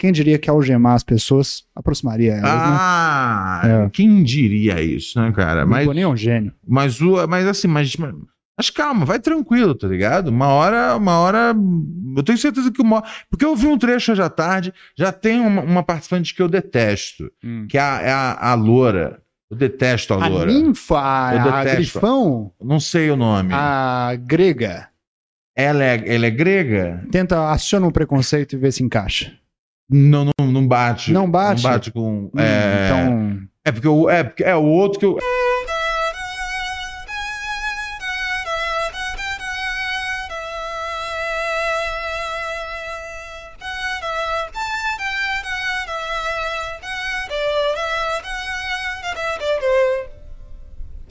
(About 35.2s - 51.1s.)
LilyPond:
\new Staff \with { instrumentName = "violin" } { \time 4/4 \tempo 4 = 129 b'4 e''4 fis''2 | gis''2 fis''4 e''4 | fis''8 g''8 fis''2 e''4~ | e''1~ |
e''2 fis''4 e''4 | a''4 g''4 fis''4 e''4~ | e''4 fis''4 d''4 e''4 | fis''4.~ fis''16 f''16 e''8 d''8 c''4 | }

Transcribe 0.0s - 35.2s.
Quem diria que algemar as pessoas aproximaria elas, Ah, É. quem diria isso, né, cara? né? Mas, O Boninho é um gênio. mas, o, mas assim, mas, mas calma, vai tranquilo, tá ligado? Uma hora, uma hora. Eu tenho certeza que uma. Porque eu vi um trecho hoje à tarde, já tem uma, uma participante que eu detesto, que é a, é a, a Loura. Eu detesto a A Loura. ninfa, a, Eu a detesto. grifão, Não sei o nome. a grega. Ela, é, ela é grega? Tenta, aciona um preconceito e vê se encaixa. Não, não, não bate. Não bate? Não bate com. Hum, é... Então, É porque o, é, porque é o outro que eu.